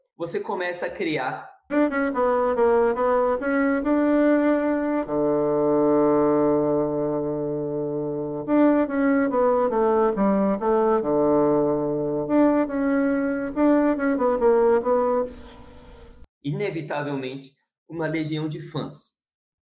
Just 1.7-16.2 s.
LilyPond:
\new Staff \with { instrumentName = "bassoon" } { \time 4/4 \tempo 4 = 142 d'8 cis'8 b4 ais4 b4 | cis'4 d'2. | d1~ | d1 |
d'4 cis'4 b4 a4 | g4 a4 d2~ | d4 d'4 cis'2 | d'4 cis'8 b8 ais4 b4 | }